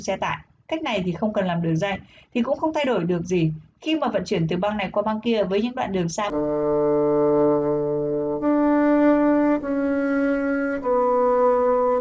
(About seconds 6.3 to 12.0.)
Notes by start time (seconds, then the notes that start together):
6.30 D3
8.40 D4
9.61 C#4
10.81 B3